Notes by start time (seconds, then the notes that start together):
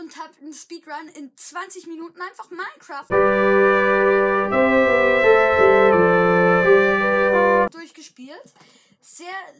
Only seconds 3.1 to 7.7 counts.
3.10 G3 G4 B4 D5
4.50 C4 C5 E5
4.87 B3
5.22 A3 A4
5.59 G3
5.91 F3 D5
6.63 G3 G4
7.00 B4
7.33 F4